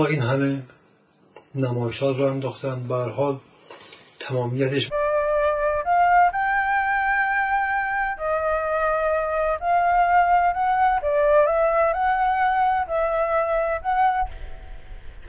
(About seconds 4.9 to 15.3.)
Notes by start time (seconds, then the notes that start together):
4.90 D5
5.84 F5
6.31 G5
8.17 D#5
9.59 F5
10.53 F#5
11.02 D5
11.46 E5
11.93 F#5
12.87 E5
13.81 F#5